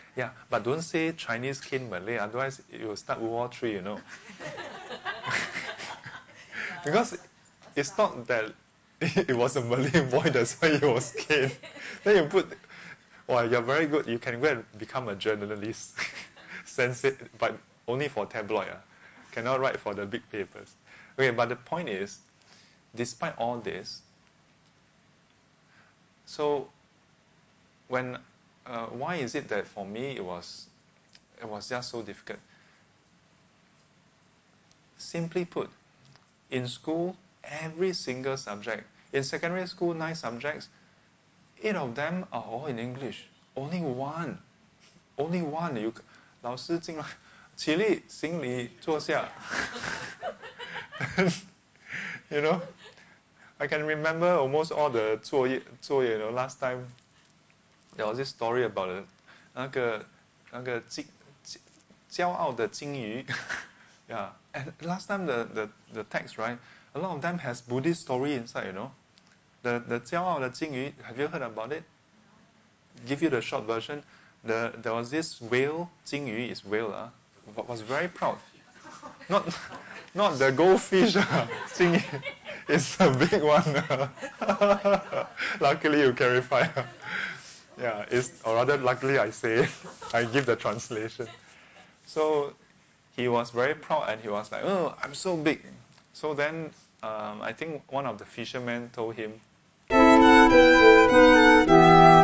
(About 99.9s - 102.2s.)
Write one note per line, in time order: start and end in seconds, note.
99.90 100.49 C4
99.90 101.09 E4
99.90 100.48 A4
99.90 100.19 E5
100.21 100.49 F#5
100.49 100.79 B3
100.49 101.34 B4
100.49 101.07 G5
100.79 101.08 A3
101.08 101.66 B3
101.08 101.66 D#4
101.08 101.67 F#5
101.34 101.63 A4
101.66 102.24 E3
101.66 102.24 B3
101.66 102.24 G4
101.66 102.24 E5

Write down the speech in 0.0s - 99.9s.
Yeah, but don't say Chinese cane Malay, otherwise will start World War Three, you know. because it's not that it was a Malay boy, that's why he was caned. then you put, well, you're very good, you can go and become a journalist. Sense it, but only for tabloid. ah. Cannot write for the big papers. Okay, but the point is, despite all this, So, when uh, why is it that for me it was it was just so difficult? Simply put, in school, every single subject in secondary school, nine subjects, eight of them are all in English. Only one, only one. You 老师进来，起立，行礼，坐下。you know, I can remember almost all the 作业作业 You know, last time there was this story about a 那个那个金骄傲的金鱼。yeah, and last time the, the, the text, right? A lot of them has Buddhist story inside, you know. The the 骄傲的金鱼, have you heard about it? Give you the short version. The there was this whale, 金鱼 is whale, uh, was very proud. Not not the goldfish, uh, 金鱼 is a big one. Uh. luckily you clarify. Uh. Yeah, it's or rather luckily I say. I give the translation. So he was very proud and he was like, Oh, I'm so big. So then um, I think one of the fishermen told him,